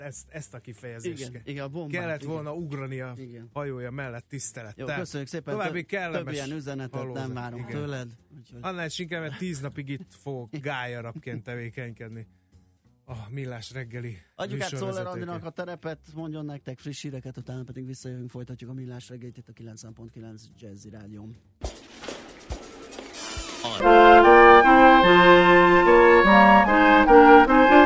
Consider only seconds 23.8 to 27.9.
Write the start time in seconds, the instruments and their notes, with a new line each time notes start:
23.80 bassoon A3, clarinet F4, oboe C5, flute F5
24.22 bassoon A#3, oboe D5, flute G5
24.62 bassoon C4, clarinet E4, oboe C5
25.02 bassoon F3, clarinet F4, flute A5
25.84 bassoon A#3, oboe C#5
26.23 bassoon G3, flute A#5
26.29 clarinet A#3
26.64 bassoon G#3, clarinet D#4, oboe C5, flute G#5
27.05 bassoon A#3, clarinet D4, oboe A#4, flute G5
27.45 bassoon C4, clarinet D#4, oboe C5, flute G#5
27.67 bassoon D4, clarinet F4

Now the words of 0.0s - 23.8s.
ezt, ezt a kifejezést igen, igen, a bombát, kellett igen. volna ugrani a igen. hajója mellett tisztelettel. Jó, köszönjük szépen. További kellemes több ilyen üzenetet halózat. nem várunk igen. tőled. Úgyhogy... Annál is inkább, mert tíz napig itt fogok gályarabként tevékenykedni. A millás reggeli Adjuk át Szoller Andinak a terepet, mondjon nektek friss híreket, utána pedig visszajövünk, folytatjuk a millás reggelit itt a 9.9 Jazzy Rádión. A